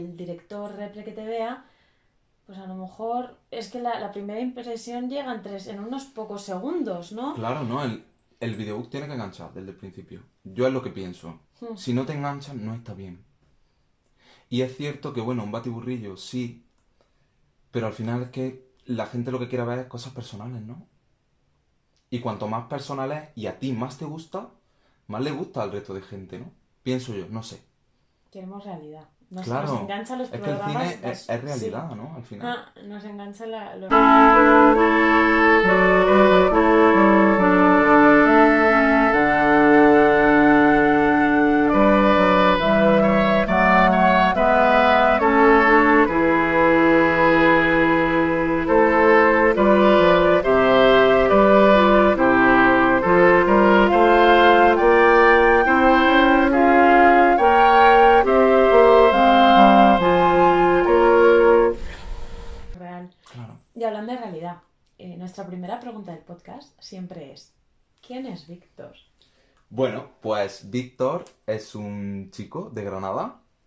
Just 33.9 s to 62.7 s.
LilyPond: <<
  \new Staff \with { instrumentName = "flute" } { \time 4/4 \tempo 4 = 69 a'8 b'8 cis''4 d''4 cis''4 | d''4 e''4 fis''2~ | fis''4 d''4 e''4 fis''4 | e''4 cis''4 b'2~ |
b'4 c''4 d''4 e''4 | d''4 c''2 f''4 | g''2 f''4 g''4 | e''4 f''4 gis''4 cis''4 | }
  \new Staff \with { instrumentName = "oboe" } { \time 4/4 e'4 a'4. b'8 a'4~ | a'1~ | a'4 b'4. cis''8 d''8 cis''8 | b'4 a'4 gis'2~ |
gis'4 a'4 b'4 c''4 | b'4 g'4 a'8 ais'8 c''4 | d''4 c''4 gis'4 cis''4 | c''2. ais'4 | }
  \new Staff \with { instrumentName = "clarinet" } { \time 4/4 cis'8 d'8 e'4 fis'4 e'4 | d'4. cis'8 d'2~ | d'2 g4 a4 | b4 cis'8 d'8 e'2~ |
e'2 f'4 g'4~ | g'8 f'8 e'4 f'2~ | f'4 e'4 f'4 ais'4 | g'4 c'4 f'2 | }
  \new Staff \with { instrumentName = "bassoon" } { \time 4/4 a2 fis8 g16 fis16 a8 g8 | fis8 d8 a4 d2~ | d4 g8 fis8 e4 fis4 | gis4 a4 e2~ |
e4 a4 g8 f8 c4 | g4 c4 f8 g8 a4 | ais4 c'8 cis'4. ais4 | c'8 ais8 gis8 g8 f4 ais4 | }
>>